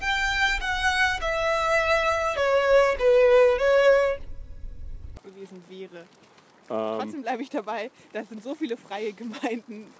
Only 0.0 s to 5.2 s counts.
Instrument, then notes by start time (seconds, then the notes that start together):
violin
0.00 G5
0.60 F#5
1.21 E5
2.36 C#5
2.99 B4
3.58 C#5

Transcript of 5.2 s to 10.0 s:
gewesen wäre. Ähm, Trotzdem bleibe ich dabei, das sind so viele freie Gemeinden.